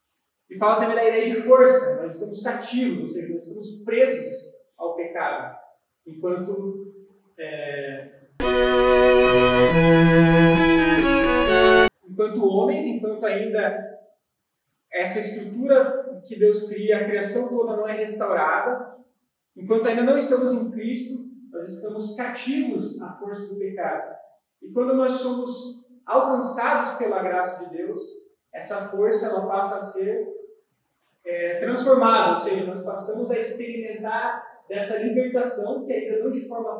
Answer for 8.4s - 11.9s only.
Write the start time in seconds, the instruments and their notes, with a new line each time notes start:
8.40 cello B3, viola F#4, violin B4 D#5
9.25 cello B2
9.70 cello E3, viola E4, violin G#5
10.58 cello E4
10.78 cello D#4
11.01 cello C#4, violin C#5
11.25 cello B3
11.46 cello A3, viola F#4, violin F#5